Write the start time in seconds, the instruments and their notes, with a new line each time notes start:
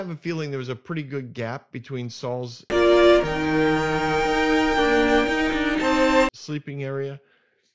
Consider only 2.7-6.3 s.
2.70 cello A#3, viola F4, violin A#4 D5
3.22 cello D#3, viola D#4, violin G5
4.25 cello D#4
4.76 viola A#3, cello D4
5.26 cello D#4, viola D#4
5.53 cello D4
5.78 cello C4, violin C5 A5